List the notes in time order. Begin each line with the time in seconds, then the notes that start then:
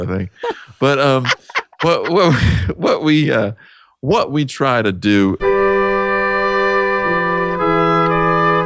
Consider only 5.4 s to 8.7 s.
5.40 G3 G4 B4 D5
7.04 F3
7.58 E3 G#4 E5
8.09 D5